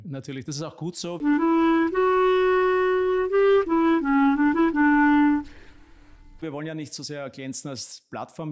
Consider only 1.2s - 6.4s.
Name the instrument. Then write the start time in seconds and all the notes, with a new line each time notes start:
clarinet
1.20 D4
1.37 E4
1.91 F#4
3.29 G4
3.66 E4
4.00 C#4
4.36 D4
4.53 E4
4.72 D4